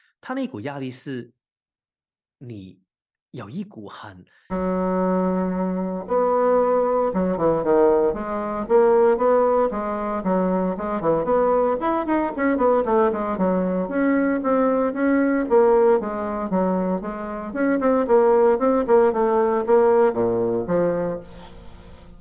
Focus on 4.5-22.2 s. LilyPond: \new Staff \with { instrumentName = "bassoon" } { \time 4/4 \tempo 4 = 115 fis2. b4~ | b4 fis8 e8 dis4 gis4 | ais4 b4 gis4 fis4 | gis8 e8 b4 e'8 dis'8 cis'8 b8 |
a8 gis8 fis4 cis'4 c'4 | cis'4 ais4 gis4 fis4 | gis4 cis'8 c'8 ais4 c'8 ais8 | a4 ais4 ais,4 f4 | }